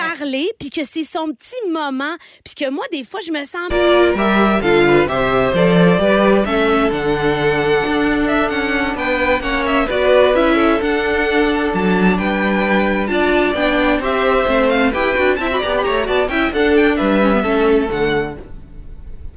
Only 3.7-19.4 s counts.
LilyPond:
<<
  \new Staff \with { instrumentName = "violin" } { \time 4/4 \tempo 4 = 131 d''4 e''4 f''4 e''4 | d''2 e''4 fis''4~ | fis''2 e''8 fis''4 g''8~ | g''8 fis''8 e''8 d''4 e''4 fis''8~ |
fis''4. a''4 g''4.~ | g''8 a''4 g''4 e''4. | f''8 g''4 a''16 b''16 ais''16 b''16 ais''8 a''8 g''8 | fis''8 g''8 e''2 fis''4 | }
  \new Staff \with { instrumentName = "violin" } { \time 4/4 ais'2 a'8 b'8 c''4~ | c''4 b'4 a'2~ | a'2.~ a'8 b'8~ | b'8 cis''4 b'4. a'4~ |
a'2~ a'8 b'4.~ | b'8 d''2 c''4.~ | c''8 b'4 e''8 d''8 cis''8 d''8 e''8 | a'4 b'4 a'2 | }
  \new Staff \with { instrumentName = "viola" } { \time 4/4 f'4 g'4 f'4 g'4 | a'4 g'4 cis'4 d'4~ | d'1~ | d'8 cis'4 fis'4 e'4 d'8~ |
d'1~ | d'8 f'4 d'4 g'4 c'8~ | c'8 g'8 fis'8 e'16 fis'16 g'4 fis'8 e'8 | d'4. cis'16 b16 cis'4 a4 | }
  \new Staff \with { instrumentName = "cello" } { \time 4/4 ais4 g4 d4 c4 | f4 g4 a4 d4~ | d4 d'4. cis'4 b8~ | b8 ais4 b4 cis'4 d'8~ |
d'4. fis4 g4.~ | g8 d'4 b4 c'4 a8~ | a8 e'8 d'8 c'8 b8 a8 b8 cis'8 | d'4 g4 a4 d4 | }
>>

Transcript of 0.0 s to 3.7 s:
parler, puis que c'est son petit moment, puis que moi, des fois, je me sens